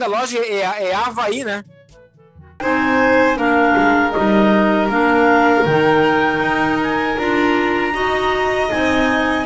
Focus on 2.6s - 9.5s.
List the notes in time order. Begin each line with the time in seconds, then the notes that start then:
2.60 C4 D#4 C5 G#5
3.35 A#3 D4 A#4 F5
3.76 G#3
4.12 G3 D#4 D#5
4.89 A#3 D4 F5
5.64 D#3 D#4 G5
6.40 D#4
6.82 G#5
7.18 D4 F4 A#5
7.92 D#4 F#4 D#5
8.70 C4 D#4 G#5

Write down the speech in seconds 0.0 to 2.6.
loja é, é Havaí, né?